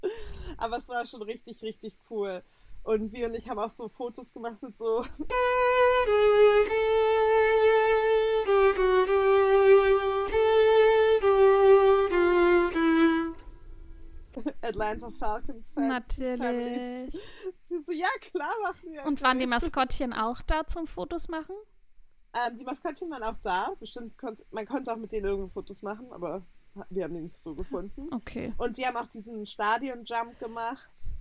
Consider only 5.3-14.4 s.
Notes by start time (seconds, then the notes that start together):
5.30 B4
6.05 G#4
6.68 A4
8.45 G4
8.76 F#4
9.07 G4
10.31 A4
11.21 G4
12.10 F4
12.73 E4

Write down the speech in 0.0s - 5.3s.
Aber es war schon richtig, richtig cool. Und wir und ich haben auch so Fotos gemacht mit so